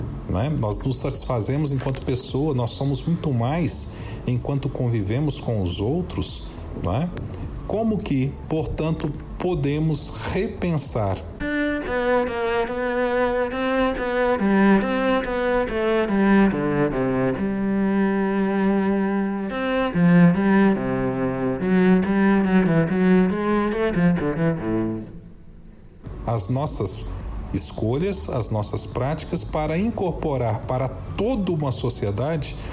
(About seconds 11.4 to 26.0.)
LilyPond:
\new Staff \with { instrumentName = "cello" } { \time 4/4 \tempo 4 = 141 d'4 b4 ais4 b4~ | b4 c'4 b4 g4 | c'4 b4 a4 g4 | d4 c4 g2~ |
g2. c'4 | f4 g4 c2 | fis4 g4 fis8 e8 fis4 | gis4 a8 f8 d8 e8 a,4 | }